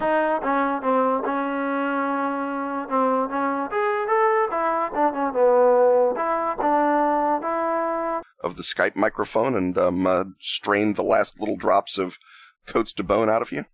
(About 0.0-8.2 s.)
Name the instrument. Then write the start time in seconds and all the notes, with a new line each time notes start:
trombone
0.00 D#4
0.42 C#4
0.82 C4
1.25 C#4
2.88 C4
3.29 C#4
3.70 G#4
4.07 A4
4.50 E4
4.94 D4
5.13 C#4
5.33 B3
6.16 E4
6.61 D4
7.41 E4